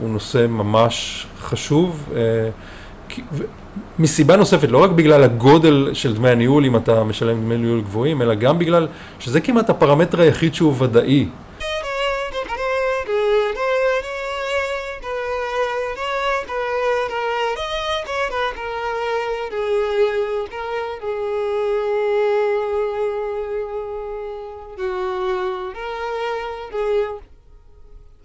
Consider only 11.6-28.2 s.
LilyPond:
\new Staff \with { instrumentName = "violin" } { \time 4/4 \tempo 4 = 123 dis''8 cis''4 c''16 ais'16 c''4 gis'4 | c''4 cis''2 b'4~ | b'4 cis''4 b'4~ b'16 ais'8.~ | ais'16 dis''4 cis''8 b'8 ais'4.~ ais'16~ |
ais'16 gis'2 ais'4 gis'8.~ | gis'1~ | gis'2. fis'4~ | fis'4 ais'2 gis'4 | }